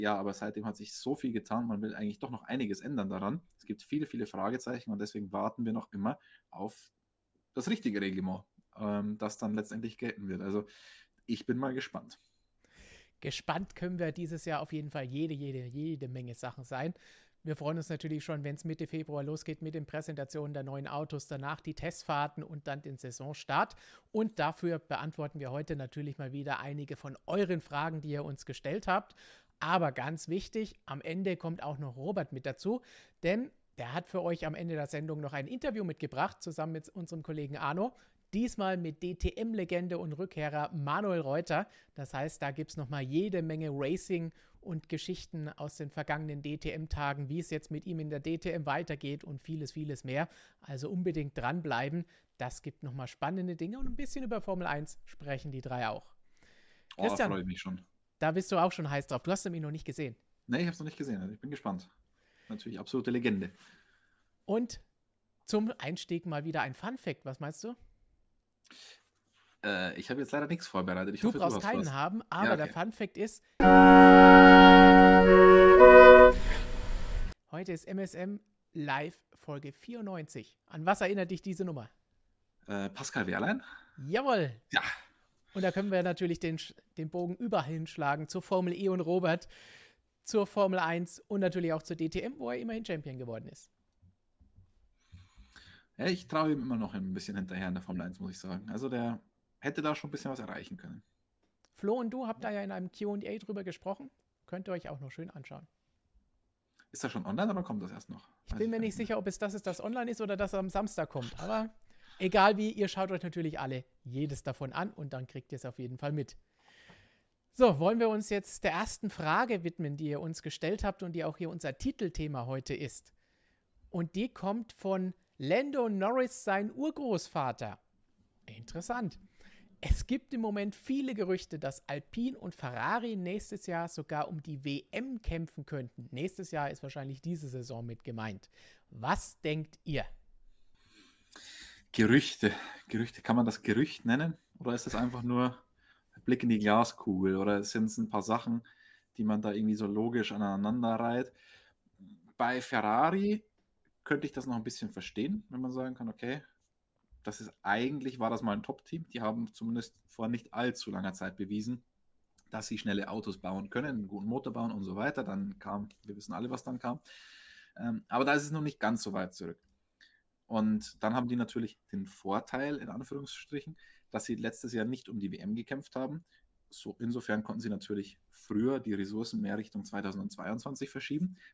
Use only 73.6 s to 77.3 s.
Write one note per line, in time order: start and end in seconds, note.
73.60 75.76 F#3
73.60 75.22 C#4
73.60 75.77 A#4
73.60 75.22 F#5
75.22 76.30 F#4
75.22 75.77 C#5
75.76 76.30 B3
75.76 76.32 B4
75.76 76.31 D#5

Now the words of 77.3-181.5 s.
heute ist MSM Live Folge 94. An was erinnert dich diese Nummer? Äh, Pascal Wehrlein? Jawohl. Ja. Und da können wir natürlich den, den Bogen überall hinschlagen zur Formel E und Robert, zur Formel 1 und natürlich auch zur DTM, wo er immerhin Champion geworden ist. Ja, ich traue ihm immer noch ein bisschen hinterher in der Formel 1, muss ich sagen. Also der hätte da schon ein bisschen was erreichen können. Flo und du habt da ja in einem QA drüber gesprochen. Könnt ihr euch auch noch schön anschauen. Ist das schon online oder kommt das erst noch? Ich bin mir nicht sicher, ob es das ist, das online ist oder das am Samstag kommt. Aber egal wie, ihr schaut euch natürlich alle jedes davon an und dann kriegt ihr es auf jeden Fall mit. So, wollen wir uns jetzt der ersten Frage widmen, die ihr uns gestellt habt und die auch hier unser Titelthema heute ist. Und die kommt von Lando Norris, sein Urgroßvater. Interessant. Es gibt im Moment viele Gerüchte, dass Alpine und Ferrari nächstes Jahr sogar um die WM kämpfen könnten. Nächstes Jahr ist wahrscheinlich diese Saison mit gemeint. Was denkt ihr? Gerüchte. Gerüchte. Kann man das Gerücht nennen? Oder ist es einfach nur ein Blick in die Glaskugel? Oder sind es ein paar Sachen, die man da irgendwie so logisch aneinander reiht? Bei Ferrari könnte ich das noch ein bisschen verstehen, wenn man sagen kann, okay, das ist eigentlich, war das mal ein Top-Team. Die haben zumindest vor nicht allzu langer Zeit bewiesen, dass sie schnelle Autos bauen können, einen guten Motor bauen und so weiter. Dann kam, wir wissen alle, was dann kam. Ähm, aber da ist es noch nicht ganz so weit zurück. Und dann haben die natürlich den Vorteil, in Anführungsstrichen, dass sie letztes Jahr nicht um die WM gekämpft haben. So, insofern konnten sie natürlich früher die Ressourcen mehr Richtung 2022 verschieben,